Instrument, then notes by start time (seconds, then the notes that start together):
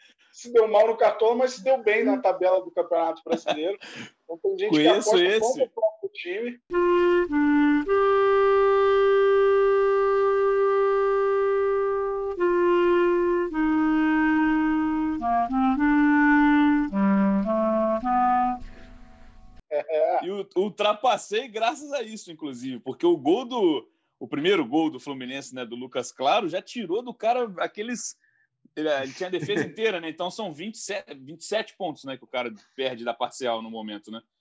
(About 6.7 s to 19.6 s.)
clarinet
6.70 F4
7.28 D4
7.85 G4
12.37 F4
13.50 D#4
15.19 A#3
15.48 C4
15.76 D4
16.89 G3
17.43 A3
18.01 B3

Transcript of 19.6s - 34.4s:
É. E ultrapassei graças a isso, inclusive, porque o gol do. O primeiro gol do Fluminense, né, do Lucas Claro, já tirou do cara aqueles. Ele, ele tinha a defesa inteira, né? Então são 27, 27 pontos né, que o cara perde da parcial no momento, né?